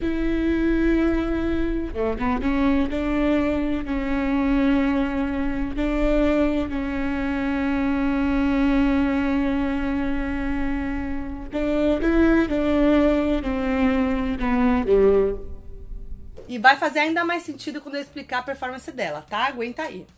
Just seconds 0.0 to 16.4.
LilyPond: \new Staff \with { instrumentName = "viola" } { \time 4/4 \tempo 4 = 125 e'1 | a8 b8 cis'4 d'2 | cis'1 | d'2 cis'2~ |
cis'1~ | cis'1 | d'4 e'4 d'2 | c'2 b4 g4 | }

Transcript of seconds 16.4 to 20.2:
E vai fazer ainda mais sentido quando eu explicar a performance dela, tá? Aguenta aí.